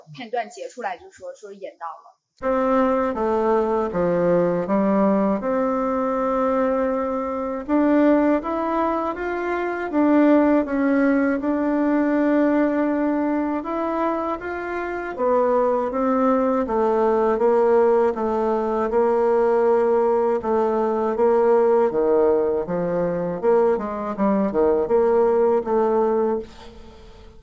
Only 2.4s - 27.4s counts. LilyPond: \new Staff \with { instrumentName = "bassoon" } { \time 4/4 \tempo 4 = 80 c'4 a4 f4 g4 | c'2. d'4 | e'4 f'4 d'4 cis'4 | d'2. e'4 |
f'4 b4 c'4 a4 | ais4 a4 ais2 | a4 ais4 dis4 f4 | ais8 gis8 g8 dis8 ais4 a4 | }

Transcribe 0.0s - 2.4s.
片段截出来，就说说演到了。